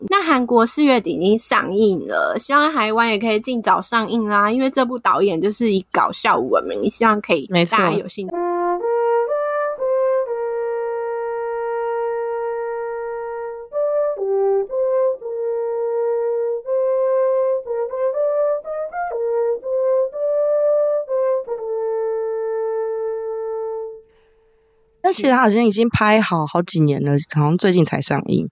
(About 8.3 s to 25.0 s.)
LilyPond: \new Staff \with { instrumentName = "horn" } { \time 4/4 \tempo 4 = 122 f'4 ais'4 d''4 c''4 | ais'1~ | ais'2. d''4 | g'4 c''4 ais'2~ |
ais'4 c''2 ais'8 c''8 | d''4 dis''8 f''8 ais'4 c''4 | d''2 c''8. ais'16 a'4~ | a'1 | }